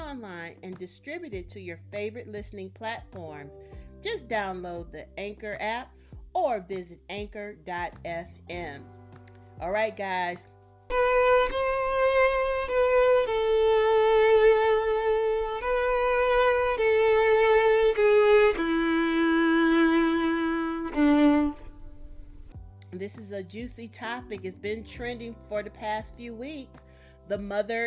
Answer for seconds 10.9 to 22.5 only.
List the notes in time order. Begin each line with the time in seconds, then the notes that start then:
10.90 B4
11.51 C5
12.68 B4
13.26 A4
15.61 B4
16.77 A4
17.96 G#4
18.57 E4
20.93 D4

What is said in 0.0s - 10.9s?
online, and distribute it to your favorite listening platforms. Just download the Anchor app or visit anchor.fm. All right, guys,